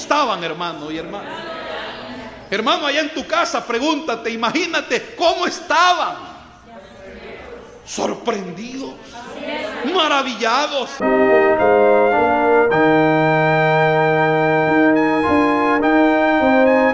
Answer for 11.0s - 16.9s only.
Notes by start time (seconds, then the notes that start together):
11.00 C4 D#4 G4 D#5
11.28 A#3
11.57 G#3 C5 F5
12.11 D4 A#4
12.17 A#3
12.70 D#3 D#4 G5
14.67 D#4
14.95 G#5
15.22 D4 F4
15.81 D#4 G5
16.40 C4 C5
16.65 G#5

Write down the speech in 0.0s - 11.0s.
estaban, hermano y hermano? Hermano, allá en tu casa, pregúntate, imagínate cómo estaban. Sorprendidos, maravillados.